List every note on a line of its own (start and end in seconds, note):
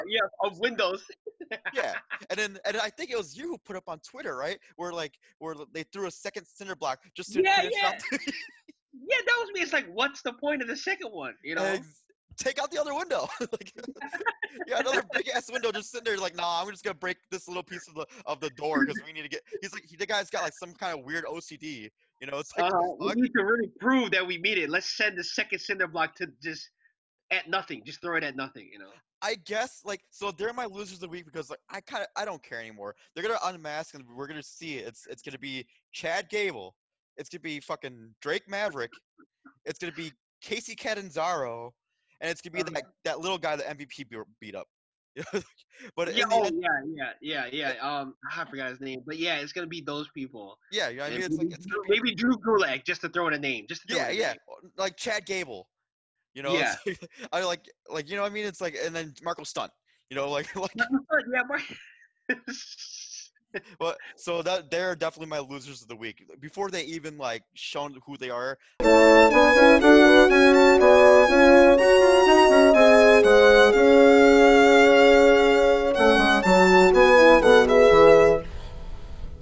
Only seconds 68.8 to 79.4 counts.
68.80 69.31 A3
68.80 69.29 E4
68.80 69.30 C#5
68.80 69.30 A5
69.29 69.54 B3
69.29 69.53 D4
69.29 69.80 B4
69.29 69.79 G#5
69.54 69.79 C#4
69.54 69.80 E4
69.80 70.29 D4
69.80 71.27 F#4
69.80 70.04 A4
69.80 70.29 F#5
70.04 70.28 B4
70.29 70.78 C#4
70.29 70.79 C#5
70.29 70.53 G#5
70.53 70.78 A5
70.79 71.28 B3
70.79 71.28 D5
70.79 71.77 G#5
71.27 71.77 C#4
71.27 71.76 F4
71.27 72.27 C#5
71.76 72.75 F#4
71.76 72.00 F#4
71.76 72.73 A#5
72.00 72.24 F4
72.26 72.49 D#4
72.26 73.23 D#5
72.49 72.74 C#4
72.73 73.23 C4
72.73 75.94 G#4
72.73 73.23 G#5
73.23 73.73 G#3
73.23 73.72 C5
73.23 73.72 F#5
73.72 75.95 C#4
73.72 76.92 C#5
73.72 75.93 F5
75.94 76.17 A3
75.94 76.44 C#4
75.94 76.42 F#5
76.17 76.41 G#3
76.42 76.92 F#3
76.42 77.16 F#4
76.42 76.91 A5
76.92 77.41 B3
76.92 78.40 B4
76.92 77.42 G#5
77.16 77.41 E4
77.41 77.90 B2
77.41 77.65 A4
77.41 77.66 F#5
77.65 78.39 G#4
77.65 78.42 E5
77.90 78.40 E3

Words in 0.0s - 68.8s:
Yeah. Of Windows. yeah. And then and I think it was you who put up on Twitter, right? Where like where they threw a second cinder block just to Yeah, finish yeah. up the- Yeah, that was me. It's like, what's the point of the second one? You know? Ex- take out the other window. like, yeah, another big ass window just sitting there. Like, nah, I'm just gonna break this little piece of the of the door because we need to get. He's like, he, the guy's got like some kind of weird OCD. You know, it's like, Uh, we need to really prove that we meet it. Let's send the second cinder block to just at nothing. Just throw it at nothing. You know? I guess like so they're my losers of the week because like I kind of I don't care anymore. They're gonna unmask and we're gonna see it. It's it's gonna be Chad Gable. It's gonna be fucking Drake Maverick. It's gonna be Kacy Catanzaro, and it's gonna be that that little guy that MVP beat up. but Yeah. Oh, end, yeah. Yeah. Yeah. Yeah. Um, I forgot his name, but yeah, it's gonna be those people. yeah, you know I mean, it's like maybe, it's maybe Drew Gulak just to throw in a name. Just to Yeah, yeah, name. like Chad Gable. You know, Yeah. like- I like like you know what I mean. It's like and then Marco Stunt. You know, like like yeah, Mark. but so that they're definitely my losers of the week. Before they even like shown who they are,